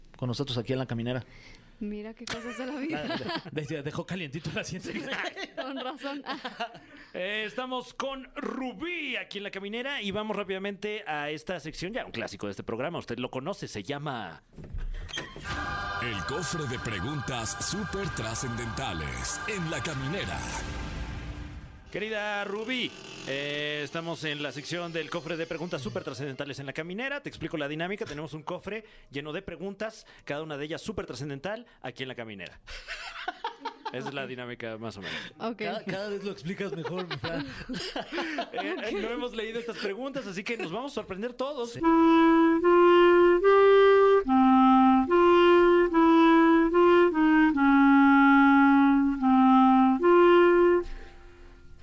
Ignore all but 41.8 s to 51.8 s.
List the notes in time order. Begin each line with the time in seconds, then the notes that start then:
41.80 E4
42.60 F4
43.40 G4
44.24 C4
45.07 F4
45.89 E4
46.70 F4
47.11 D#4
47.53 C#4
49.18 C4
49.99 F4